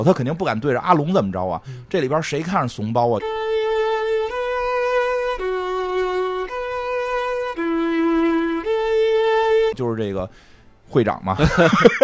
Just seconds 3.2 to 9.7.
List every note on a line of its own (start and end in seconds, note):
3.20 4.29 A4
4.29 5.38 B4
5.38 6.47 F#4
6.48 7.56 B4
7.56 8.64 E4
8.64 9.73 A4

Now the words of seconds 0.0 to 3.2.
他肯定不敢对着阿龙怎么着啊？这里边谁看着怂包啊？